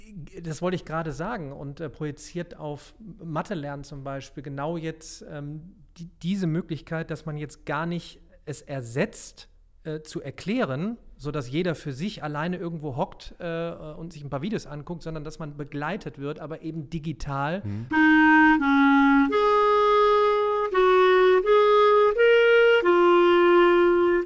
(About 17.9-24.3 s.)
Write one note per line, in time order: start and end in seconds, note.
17.91 18.58 D#4
18.58 19.29 C#4
19.29 20.70 G#4
20.71 21.42 F#4
21.43 22.13 G#4
22.15 22.82 A#4
22.82 24.23 F4